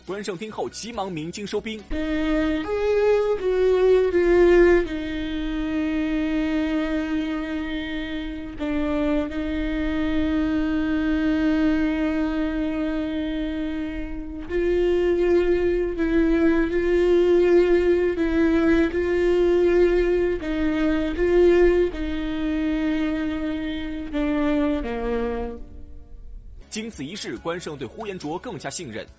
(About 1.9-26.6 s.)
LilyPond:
\new Staff \with { instrumentName = "viola" } { \time 4/4 \tempo 4 = 81 dis'4 gis'4 fis'4 f'4 | dis'1~ | dis'4 d'4 dis'2~ | dis'1~ |
dis'4 f'2 e'4 | f'2 e'4 f'4~ | f'4 dis'4 f'4 dis'4~ | dis'2 d'4 ais4 | }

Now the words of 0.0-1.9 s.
关胜听后急忙鸣金收兵。